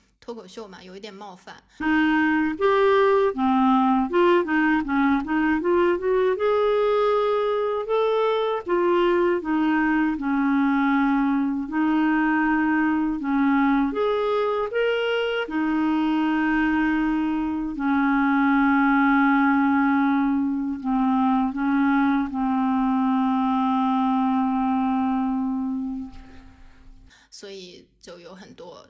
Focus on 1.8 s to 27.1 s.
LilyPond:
\new Staff \with { instrumentName = "clarinet" } { \time 4/4 \tempo 4 = 79 dis'4 g'4 c'4 f'8 dis'8 | cis'8 dis'8 f'8 fis'8 gis'2 | a'4 f'4 dis'4 cis'4~ | cis'4 dis'2 cis'4 |
gis'4 ais'4 dis'2~ | dis'4 cis'2.~ | cis'4 c'4 cis'4 c'4~ | c'1 | }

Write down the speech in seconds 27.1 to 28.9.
所以就有很多。